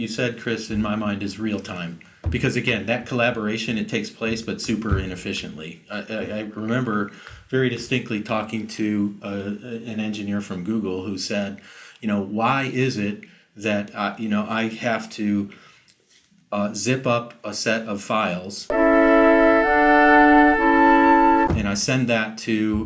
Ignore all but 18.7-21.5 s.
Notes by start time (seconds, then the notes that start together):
18.70 C#4 E4 A4 E5
19.62 D4 F#5
20.56 C#4 E4 A5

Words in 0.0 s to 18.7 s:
you said, Chris, in my mind, is real time. Because again, that collaboration it takes place, but super inefficiently. I, I, remember very distinctly talking to uh, an engineer from Google who said, you know, why is it that you know I have to uh, zip up a set of files